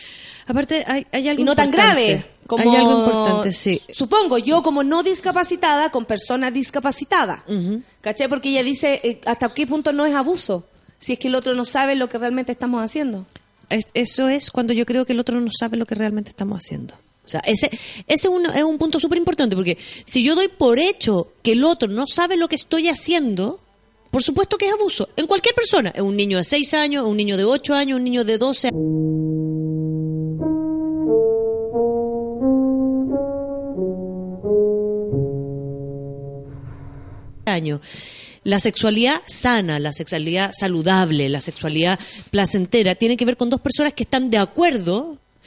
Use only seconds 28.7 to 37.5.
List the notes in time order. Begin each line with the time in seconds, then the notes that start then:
28.70 D#3
30.41 D#4
31.06 A3
31.72 A#3
32.40 C4
33.10 C#4
33.75 F#3
34.43 G#3
35.11 C#3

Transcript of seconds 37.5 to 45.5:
años. La sexualidad sana, la sexualidad saludable, la sexualidad placentera, tiene que ver con dos personas que están de acuerdo